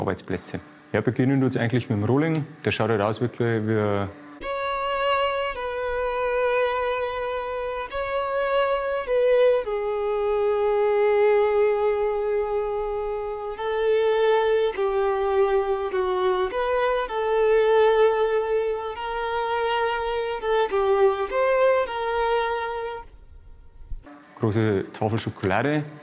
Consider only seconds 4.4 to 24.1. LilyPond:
\new Staff \with { instrumentName = "violin" } { \time 4/4 \tempo 4 = 103 cis''2 b'2~ | b'2 cis''2 | b'4 gis'2.~ | gis'2.~ gis'8. a'16~ |
a'4.~ a'16 g'2 fis'16~ | fis'8. b'4 a'2~ a'16~ | a'4 ais'2~ ais'8 a'8 | g'4 c''4 ais'2 | }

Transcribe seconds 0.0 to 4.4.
Arbeitsplätze. Ja, beginnen es eigentlich mit dem Rolling. Der schaut halt aus wirklich wie eine